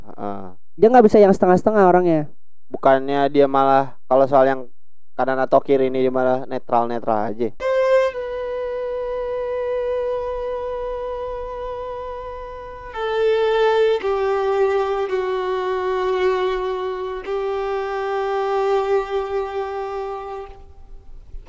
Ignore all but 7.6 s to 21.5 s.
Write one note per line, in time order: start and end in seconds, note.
7.60 8.13 C5
8.13 12.93 B4
12.93 14.00 A4
14.01 15.09 G4
15.09 17.23 F#4
17.25 20.46 G4